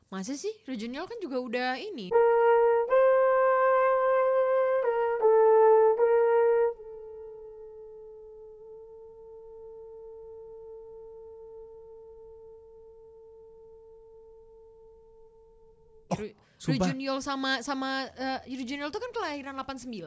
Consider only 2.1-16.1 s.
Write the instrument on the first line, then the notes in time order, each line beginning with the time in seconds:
horn
2.11 A#4
2.89 C5
4.83 A#4
5.20 A4
5.97 A#4
6.75 A4